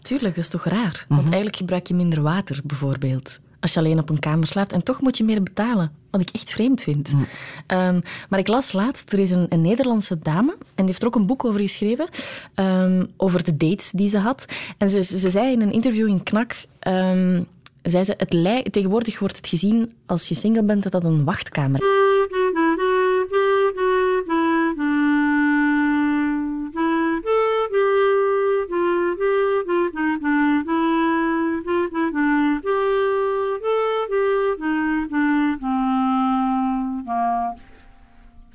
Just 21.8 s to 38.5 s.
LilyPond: \new Staff \with { instrumentName = "clarinet" } { \time 4/4 \tempo 4 = 122 g'4 fis'8 e'8 fis'4 g'4 | fis'4 e'4 d'2~ | d'2 e'4 a'4 | g'2 f'4 g'4 |
f'8 dis'8 d'4 e'2 | f'8 e'8 d'4 g'2 | a'4 g'4 dis'4 d'4 | c'2. ais4 | }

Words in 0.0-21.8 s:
Tuurlijk, dat is toch raar? Want mhm. eigenlijk gebruik je minder water, bijvoorbeeld als je alleen op een kamer slaapt. En toch moet je meer betalen, wat ik echt vreemd vind. Mm. Ehm, maar ik las laatst, er is een, een, Nederlandse dame, en die heeft er ook een boek over geschreven, um, over de dates die ze had. En ze, ze zei in een interview in Knak... Um, zei ze, het tegenwoordig wordt het gezien als je single bent dat dat een wachtkamer